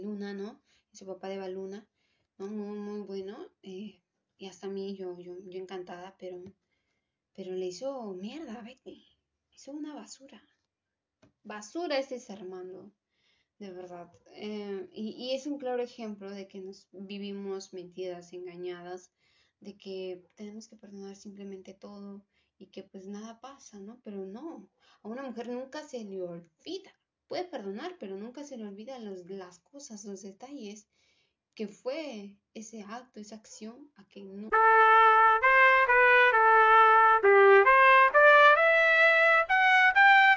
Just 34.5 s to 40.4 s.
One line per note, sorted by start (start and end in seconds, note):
34.52 35.41 A4
35.41 35.86 C5
35.87 36.32 B4
36.32 37.22 A4
37.23 37.64 G4
37.64 38.09 C5
38.13 38.55 D5
38.55 39.46 E5
39.48 39.94 F#5
39.95 40.36 G5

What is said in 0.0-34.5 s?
Luna, ¿no? Su papá de Baluna, ¿no? Muy, muy bueno. Eh, y hasta a mí, yo, yo, yo encantada, pero, pero le hizo mierda, Betty. Hizo una basura. Basura ese es Armando, de verdad. Eh, y, y es un claro ejemplo de que nos vivimos mentiras, engañadas, de que tenemos que perdonar simplemente todo y que pues nada pasa, ¿no? Pero no, a una mujer nunca se le olvida. Puede perdonar, pero nunca se le olvida los, las cosas, los detalles que fue ese acto, esa acción, a que no,